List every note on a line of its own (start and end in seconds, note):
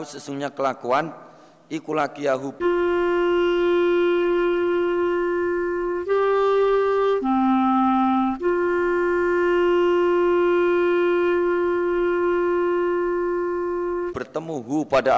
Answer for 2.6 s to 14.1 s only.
2.60 6.06 F4
6.06 7.21 G4
7.21 8.36 C4
8.40 14.13 F4